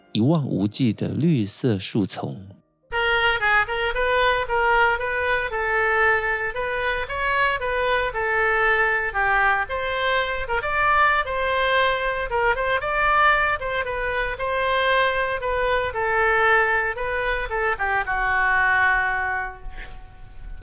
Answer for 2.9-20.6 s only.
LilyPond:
\new Staff \with { instrumentName = "oboe" } { \time 4/4 \tempo 4 = 115 ais'4 gis'8 ais'8 b'4 ais'4 | b'4 a'2 b'4 | cis''4 b'4 a'2 | g'4 c''4. ais'16 d''4~ d''16 |
c''2 ais'8 c''8 d''4~ | d''8 c''8 b'4 c''2 | b'4 a'2 b'4 | a'8 g'8 fis'2. | }